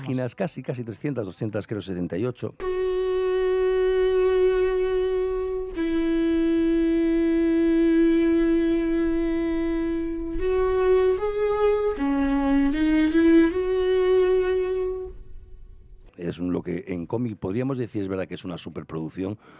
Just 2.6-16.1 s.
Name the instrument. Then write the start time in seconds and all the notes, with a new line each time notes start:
viola
2.60 F#4
5.75 E4
10.39 F#4
11.17 G#4
11.97 C#4
12.73 D#4
13.12 E4
13.51 F#4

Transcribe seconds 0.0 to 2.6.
páginas, casi, casi 300, 200, creo 78.